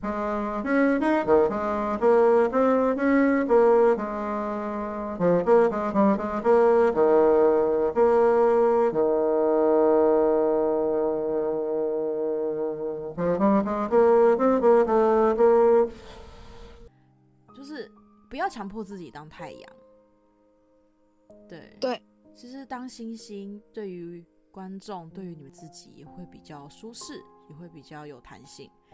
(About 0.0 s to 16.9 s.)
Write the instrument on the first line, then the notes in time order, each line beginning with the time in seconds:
bassoon
0.02 G#3
0.63 C#4
1.00 D#4
1.25 D#3
1.49 G#3
1.99 A#3
2.51 C4
2.96 C#4
3.48 A#3
3.96 G#3
5.18 F3
5.45 A#3
5.70 G#3
5.93 G3
6.17 G#3
6.43 A#3
6.94 D#3
7.94 A#3
8.92 D#3
13.17 F3
13.38 G3
13.64 G#3
13.89 A#3
14.37 C4
14.61 A#3
14.86 A3
15.37 A#3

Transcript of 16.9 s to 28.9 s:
就是不要强迫自己当太阳。对对，其实当星星对于观众，对于你们自己也会比较舒适，也会比较有弹性。